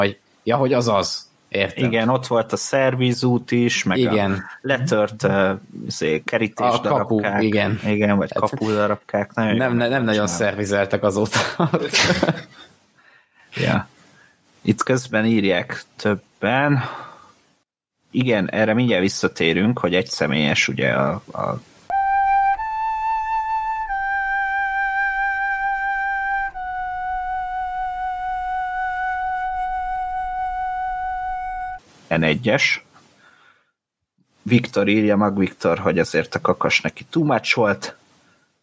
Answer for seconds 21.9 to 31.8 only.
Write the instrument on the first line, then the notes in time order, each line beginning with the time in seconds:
flute
21.90 G5
22.56 A5
23.87 G5
26.52 F#5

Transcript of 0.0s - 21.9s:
hogy ja, hogy az az. Értem. Igen, ott volt a szervízút is, meg Igen. a letört uh, kerítés A kapu, darabkák. igen. Igen, vagy kapu darabkák. Nagyon Nem, nem, nem nagyon szervizeltek azóta. Ja. Itt közben írják többen. Igen, erre mindjárt visszatérünk, hogy egy személyes ugye a, a